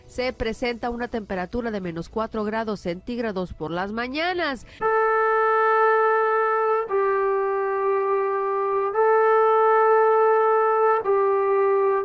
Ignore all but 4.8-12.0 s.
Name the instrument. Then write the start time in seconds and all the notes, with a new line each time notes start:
trombone
4.80 A4
6.89 G4
8.93 A4
11.04 G4